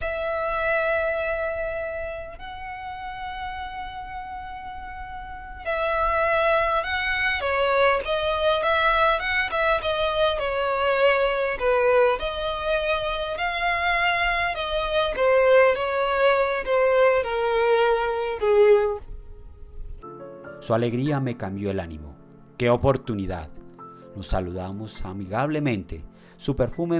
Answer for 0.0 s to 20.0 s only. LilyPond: \new Staff \with { instrumentName = "violin" } { \time 4/4 \tempo 4 = 101 e''1 | fis''1~ | fis''4. e''2 fis''8~ | fis''8 cis''4 dis''4 e''4 fis''8 |
e''8 dis''4 cis''2 b'8~ | b'8 dis''2 f''4.~ | f''8 dis''4 c''4 cis''4. | c''4 ais'2 gis'4 | }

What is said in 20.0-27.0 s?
Su alegría me cambió el ánimo. ¡Qué oportunidad! Nos saludamos amigablemente. Su perfume